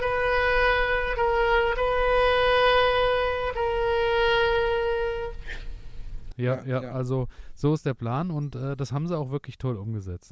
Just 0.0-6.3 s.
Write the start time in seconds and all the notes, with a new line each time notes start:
0.00 B4
1.16 A#4
1.76 B4
3.55 A#4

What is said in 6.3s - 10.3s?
ja, ja, also so ist der Plan und äh, das haben sie auch wirklich toll umgesetzt.